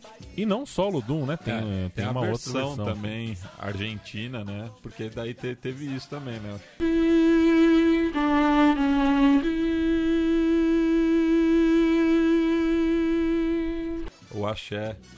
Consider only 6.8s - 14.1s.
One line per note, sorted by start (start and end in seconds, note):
6.80 8.12 E4
8.14 8.76 D4
8.76 9.42 C#4
9.42 14.04 E4